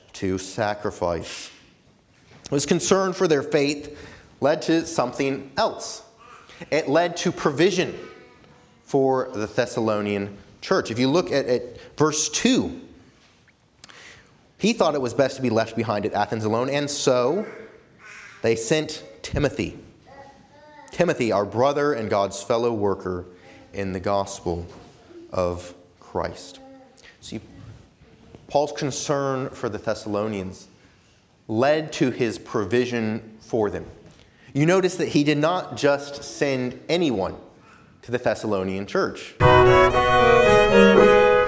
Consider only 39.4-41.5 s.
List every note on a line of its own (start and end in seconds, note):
39.40 39.93 B2
39.40 39.66 D#4
39.40 39.92 F#4
39.40 39.65 B4
39.65 39.92 E4
39.65 39.90 C#5
39.90 40.18 B3
39.90 40.45 F#4
39.90 40.70 B4
39.90 41.46 D#5
40.18 40.44 A#3
40.45 40.69 G#3
40.45 40.71 G#4
40.69 40.95 G3
40.69 40.97 A#4
40.69 40.96 C#5
40.96 41.48 G#3
40.96 41.48 G#4
40.96 41.48 B4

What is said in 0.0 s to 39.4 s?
to sacrifice. His concern for their faith led to something else. It led to provision for the Thessalonian church. If you look at, at verse 2, he thought it was best to be left behind at Athens alone, and so they sent Timothy. Timothy, our brother and God's fellow worker in the gospel of Christ. See, Paul's concern for the Thessalonians led to his provision for them. You notice that he did not just send anyone to the Thessalonian church.